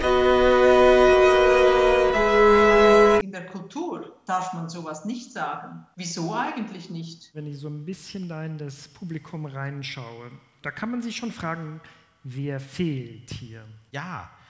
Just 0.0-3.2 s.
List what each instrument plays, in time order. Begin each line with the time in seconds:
0.00 cello B3, viola F#4, violin B4 D#5
1.07 cello A#3
2.12 cello G#3, viola G#4, violin E5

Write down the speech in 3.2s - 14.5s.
in der Kultur darf man sowas nicht sagen. Wieso eigentlich nicht? Wenn ich so ein bisschen da in das Publikum reinschaue, da kann man sich schon fragen, wer fehlt hier? Ja,